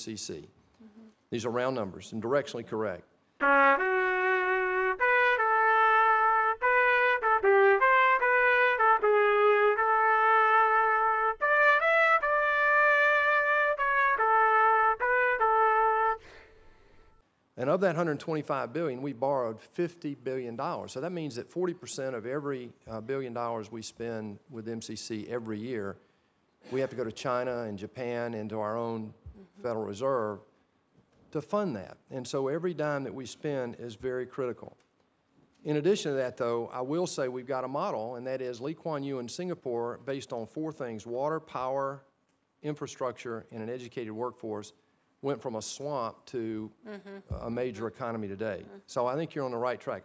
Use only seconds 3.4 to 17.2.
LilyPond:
\new Staff \with { instrumentName = "trumpet" } { \time 4/4 \tempo 4 = 150 cis'4 fis'2. | b'4 a'2. | b'4. a'8 g'4 c''4 | b'4. a'8 gis'2 |
a'1 | d''4 e''4 d''2~ | d''2 cis''4 a'4~ | a'4 b'4 a'2 | }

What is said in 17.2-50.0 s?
And of that 125 billion, we borrowed 50 billion dollars. So that means that 40% of every uh, billion dollars we spend with MCC every year, we have to go to China and Japan and to our own Federal Reserve to fund that. And so every dime that we spend is very critical. In addition to that, though, I will say we've got a model, and that is Lee Kuan Yew in Singapore, based on four things water, power, infrastructure, and an educated workforce, went from a swamp to mm-hmm. uh, a major economy today. Mm-hmm. So I think you're on the right track.